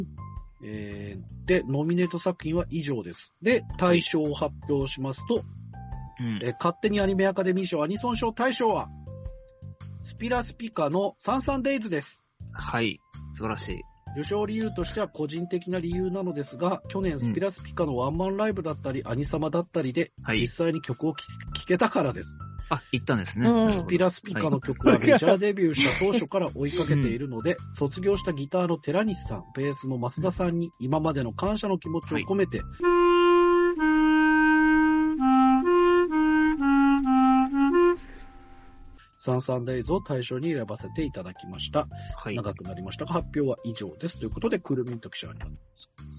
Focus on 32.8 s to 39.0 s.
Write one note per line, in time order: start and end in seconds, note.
32.80 33.74 F4
33.76 35.16 D#4
35.16 35.62 C4
35.62 36.07 F4
36.07 36.54 D#4
36.56 37.01 C#4
37.01 37.48 C4
37.49 37.70 C#4
37.70 37.93 F4